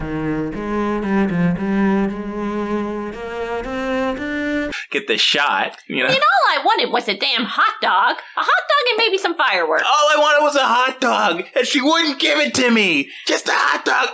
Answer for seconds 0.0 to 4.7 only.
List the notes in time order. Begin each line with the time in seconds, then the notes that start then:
0.00 D#3
0.55 G#3
1.03 G3
1.29 F3
1.57 G3
2.09 G#3
3.13 A#3
3.64 C4
4.17 D4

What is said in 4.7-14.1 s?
get the shot. You know, And all I wanted was a damn hot dog. A hot dog and maybe some fireworks. all I wanted was a hot dog, and she wouldn't give it to me. Just a hot dog.